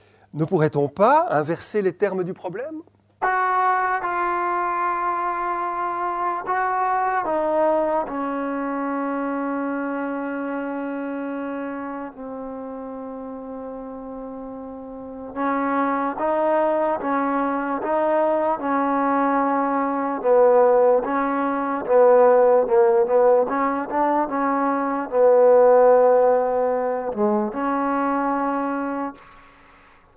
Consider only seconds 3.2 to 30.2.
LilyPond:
\new Staff \with { instrumentName = "trombone" } { \time 4/4 \tempo 4 = 74 fis'4 f'2. | fis'4 dis'4 cis'2~ | cis'2. c'4~ | c'2. cis'4 |
dis'4 cis'4 dis'4 cis'4~ | cis'4 b4 cis'4 b4 | ais8 b8 cis'8 d'8 cis'4 b4~ | b4. gis8 cis'2 | }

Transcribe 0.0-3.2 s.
Ne pourrait-on pas inverser les termes du problème